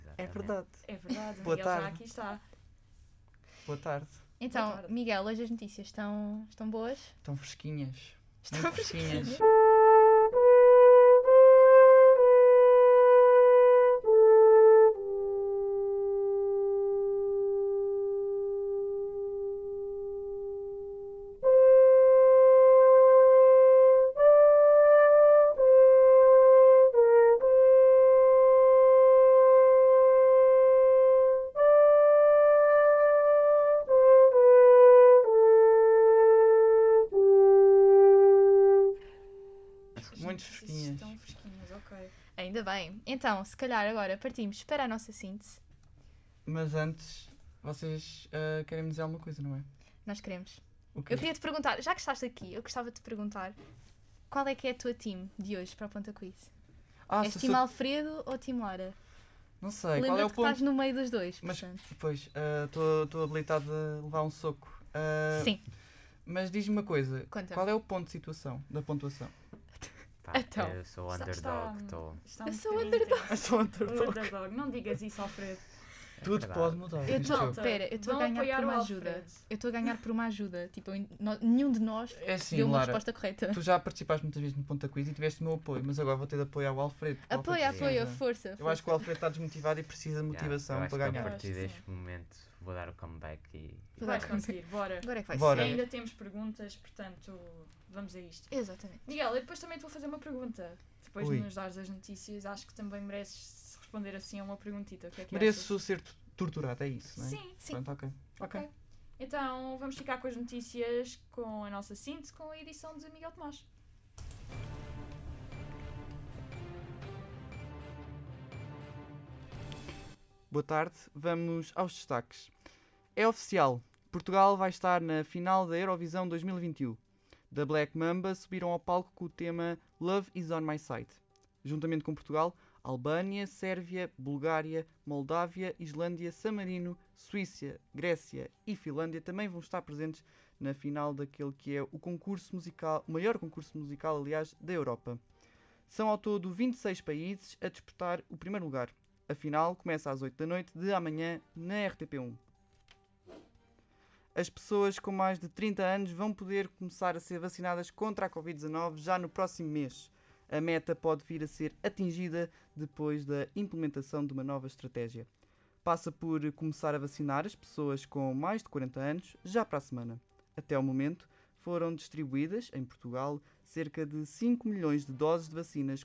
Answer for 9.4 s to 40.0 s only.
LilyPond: \new Staff \with { instrumentName = "horn" } { \time 4/4 \tempo 4 = 65 a'4 b'4 c''4 b'4~ | b'4 a'4 g'2~ | g'1~ | g'4 c''2. |
d''4. c''4. ais'8 c''8~ | c''1 | d''2~ d''8 c''8 b'4 | a'2 g'2 | }